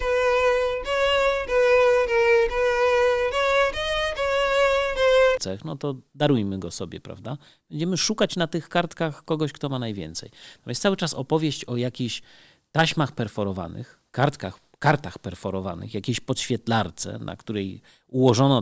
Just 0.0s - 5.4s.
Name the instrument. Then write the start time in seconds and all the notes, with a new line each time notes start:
violin
0.00 B4
0.84 C#5
1.47 B4
2.07 A#4
2.49 B4
3.31 C#5
3.73 D#5
4.15 C#5
4.95 C5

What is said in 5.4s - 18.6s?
cech, no to darujmy go sobie, prawda? Będziemy szukać na tych kartkach kogoś, kto ma najwięcej. To jest cały czas opowieść o jakichś taśmach perforowanych, kartkach, kartach perforowanych, jakiejś podświetlarce, na której ułożono